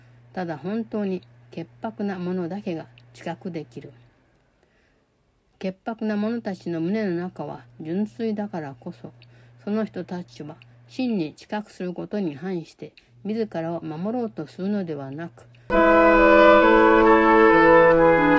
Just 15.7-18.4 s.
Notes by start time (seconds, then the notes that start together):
15.70 G#3 E4 B4 E5
16.17 D5
16.60 A3 C#5
17.04 A4
17.50 E3 B4
17.97 G#4
18.17 D4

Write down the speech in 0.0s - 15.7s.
ただ本当に潔白なものだけが知覚できる。潔白な者たちの胸の中は純粋だからこそ、その人たちは真に知覚することに反して自らを守ろうとするのではなく、